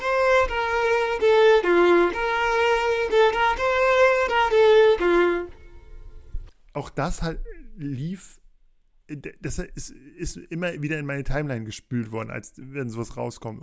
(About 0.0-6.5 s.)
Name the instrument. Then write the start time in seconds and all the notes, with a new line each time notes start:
violin
0.00 C5
0.48 A#4
1.20 A4
1.63 F4
2.13 A#4
3.10 A4
3.32 A#4
3.57 C5
4.28 A#4
4.50 A4
4.99 F4